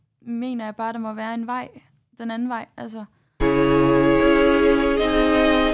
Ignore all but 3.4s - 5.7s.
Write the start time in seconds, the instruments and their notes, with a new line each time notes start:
3.40 cello C#3, viola E4, violin G#4 C#5
4.21 cello C#4
4.96 cello C4, viola D#4, violin D#5